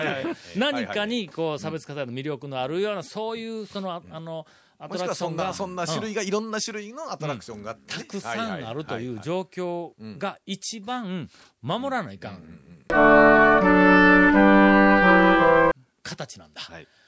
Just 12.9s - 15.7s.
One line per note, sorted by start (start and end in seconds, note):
12.90 13.59 D3
12.90 13.62 A3
12.90 13.61 F#4
12.90 14.31 D5
13.59 14.30 F#3
13.59 15.03 D4
13.59 14.32 A4
14.31 15.01 G3
14.31 15.71 G4
14.31 15.37 B4
15.01 15.36 F#3
15.01 15.71 E4
15.37 15.71 E3
15.37 15.71 C5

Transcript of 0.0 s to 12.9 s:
何かにこう差別化される魅力のあるような、そういう、その、ああの、アトラクションが。そんな種うん。類が、いろんな種類のアトラクションがたくさんあるという状況が一番守らないかん。